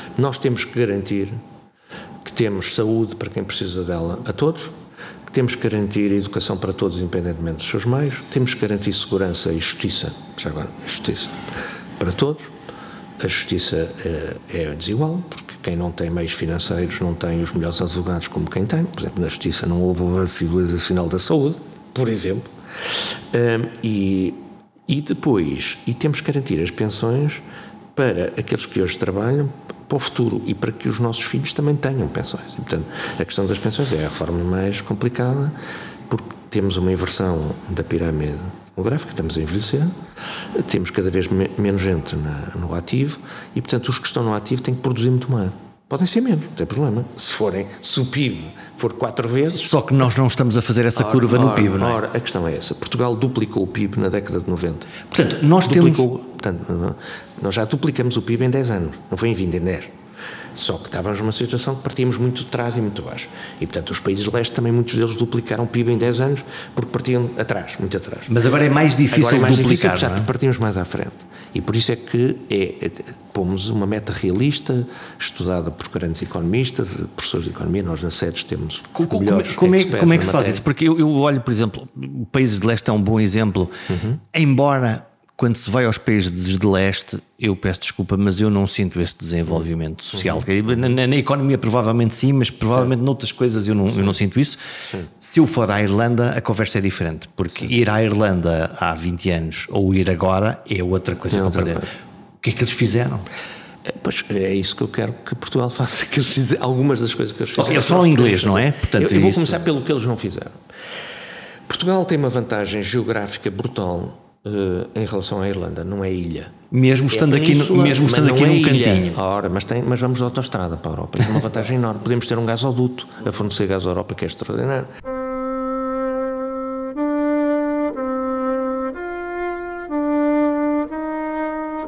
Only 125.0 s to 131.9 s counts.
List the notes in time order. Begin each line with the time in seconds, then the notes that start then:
125.04 C4
126.94 D4
127.95 C4
128.93 F4
129.88 D4
130.89 D#4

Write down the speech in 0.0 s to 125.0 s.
nós temos que garantir que temos saúde para quem precisa dela a todos, que temos que garantir educação para todos, independentemente dos seus meios, temos que garantir segurança e justiça, já agora, justiça para todos, A justiça é, é desigual, porque quem não tem meios financeiros não tem os melhores advogados como quem tem. Por exemplo, na justiça não houve a civilizacional da saúde, por exemplo. Um, e, e depois, e temos que garantir as pensões para aqueles que hoje trabalham para o futuro e para que os nossos filhos também tenham pensões. E, portanto, a questão das pensões é a reforma mais complicada porque temos uma inversão da pirâmide demográfica, estamos a envelhecer, temos cada vez me menos gente na, no ativo e, portanto, os que estão no ativo têm que produzir muito mais. Podem ser menos, não tem problema. Se forem, se o PIB for quatro vezes. Só que nós não estamos a fazer essa ora, curva no PIB, não é? Ora, a questão é essa. Portugal duplicou o PIB na década de 90. Portanto, nós duplicou, temos. Portanto, nós já duplicamos o PIB em 10 anos, não foi em 20, em 10. Só que estávamos numa situação que partíamos muito de trás e muito de baixo. E, portanto, os países de leste também, muitos deles duplicaram o PIB em 10 anos porque partiam atrás, muito atrás. Mas agora é mais difícil agora é mais duplicar, difícil, já é? partimos mais à frente. E por isso é que é, é, pomos uma meta realista, estudada por grandes economistas, professores de economia, nós na SEDES temos como, como, como, é, como é que se faz isso? Porque eu, eu, olho, por exemplo, o países de leste é um bom exemplo, uhum. embora quando se vai aos países de leste, eu peço desculpa, mas eu não sinto esse desenvolvimento social. Uhum. Na, na, na, economia, provavelmente sim, mas provavelmente sim. noutras coisas eu não, eu não sinto isso. Sim. Se eu for à Irlanda, a conversa é diferente, porque sim. ir à Irlanda há 20 anos ou ir agora é outra coisa. É outra coisa. O que é que eles fizeram? É, pois é isso que eu quero que Portugal faça, que eles fizeram, algumas das coisas que eles fizeram. Eles falam inglês, não é? Portanto, eu, eu vou começar pelo que eles não fizeram. Portugal tem uma vantagem geográfica brutal Uh, em relação à Irlanda, não é ilha. Mesmo estando é aqui, no, mesmo estando aqui é num cantinho. Ora, mas, tem, mas vamos de autostrada para a Europa. É uma vantagem enorme. Podemos ter um gasoduto a fornecer gás à Europa, que é extraordinário.